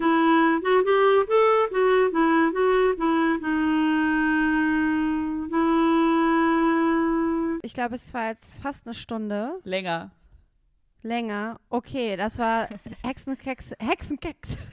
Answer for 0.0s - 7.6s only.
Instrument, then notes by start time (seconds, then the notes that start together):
clarinet
0.00 E4
0.61 F#4
0.83 G4
1.27 A4
1.70 F#4
2.10 E4
2.51 F#4
2.97 E4
3.39 D#4
5.49 E4